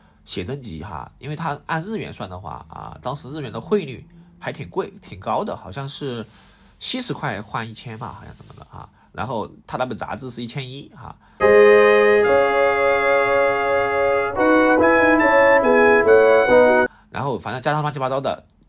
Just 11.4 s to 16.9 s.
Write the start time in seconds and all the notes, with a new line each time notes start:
11.40 G#3 G#4 C5 D#5
12.23 C#4 C#5 F5
14.35 D#4 F#4 B4 F#5
14.79 E4 G#5
14.99 D#4
15.18 C#4 C#5 A5
15.62 B3 G#4 G#5
16.03 A3 C#5 F#5
16.45 B3 D#4 B4
16.66 F#4